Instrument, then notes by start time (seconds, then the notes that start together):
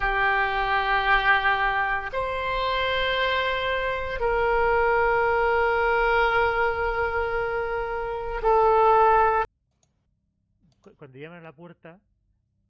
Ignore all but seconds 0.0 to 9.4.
oboe
0.00 G4
2.12 C5
4.20 A#4
8.42 A4